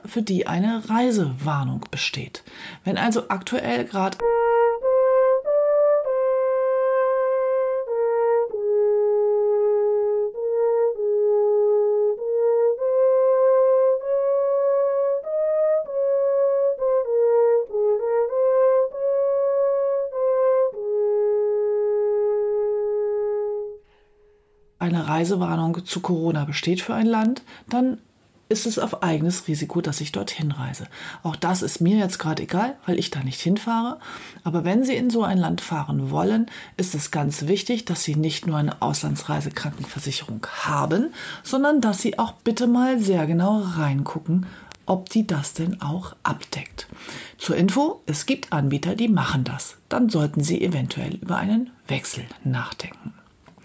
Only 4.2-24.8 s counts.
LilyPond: \new Staff \with { instrumentName = "horn" } { \time 4/4 \tempo 4 = 98 ais'4 c''4 d''4 c''4~ | c''2 ais'4 gis'4~ | gis'2 ais'4 gis'4~ | gis'4 ais'4 c''2 |
cis''2 dis''4 cis''4~ | cis''8 c''8 ais'4 gis'8 ais'8 c''4 | cis''2 c''4 gis'4~ | gis'1 | }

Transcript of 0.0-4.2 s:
für die eine Reisewarnung besteht. Wenn also aktuell gerade